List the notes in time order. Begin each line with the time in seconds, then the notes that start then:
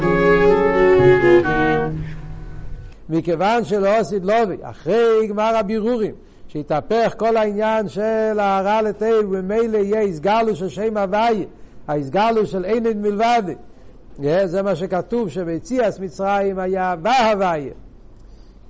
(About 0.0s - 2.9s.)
0.00 F3 C#4 G#4 C#5
0.46 F#3 A4
0.74 F#4
0.98 C#3 G#4
1.19 B3 F4
1.42 D#3 A#3 D#4 F#4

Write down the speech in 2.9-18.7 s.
מכיוון שלא עשית לובי, אחרי גמר הבירורים, שהתהפך כל העניין של הרע לטייב, וממילא יהיה הסגלו של שם הוויה, ההסגלו של אין מלבד. זה מה שכתוב שביציאס מצרים היה בהוויה.